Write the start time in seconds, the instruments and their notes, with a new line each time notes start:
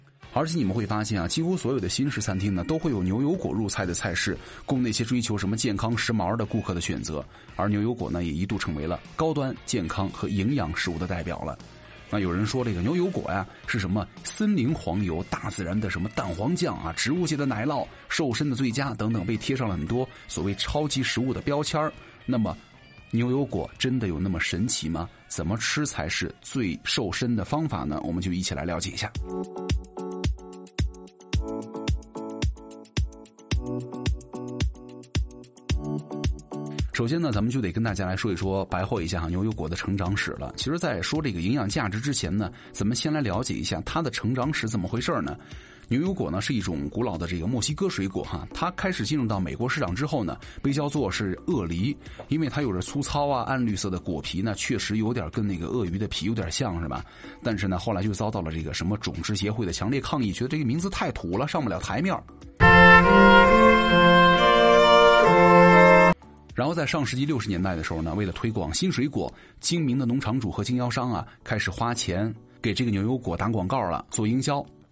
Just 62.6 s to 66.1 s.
62.60 double bass F3, trombone F4, oboe A4, violin C5
63.03 double bass G3, oboe A#4
63.48 double bass A3, oboe C5
63.90 double bass F3
64.35 double bass A#3, violin D5
64.81 oboe A#4
65.23 double bass F3, oboe A4, violin C5
65.71 trombone D#4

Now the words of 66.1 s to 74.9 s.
然后在上世纪六十年代的时候呢，为了推广新水果，精明的农场主和经销商啊，开始花钱给这个牛油果打广告了，做营销。